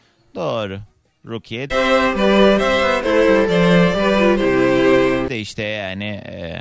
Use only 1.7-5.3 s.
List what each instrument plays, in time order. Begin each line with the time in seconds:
1.70 cello C4, viola G4, violin C5 E5
2.14 cello G3, violin B4 D5
2.58 cello C4, violin C5 E5
2.81 cello B3
3.01 cello A3, violin E4 C5, viola A4
3.26 cello G3
3.48 cello F3, violin C5 D5
3.93 cello G3, viola G4, violin B4
4.19 viola F4
4.35 viola E4, violin G4 C5
4.42 cello C3